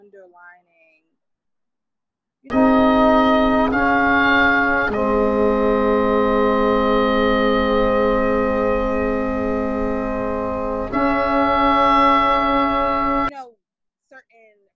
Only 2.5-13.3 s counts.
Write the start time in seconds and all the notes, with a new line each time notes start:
2.50 C4 D#4 G#4 D#5
3.71 C#4 F5
4.89 G#3 C4 D#5
10.90 C#4 E5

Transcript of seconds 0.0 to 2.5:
underlining, you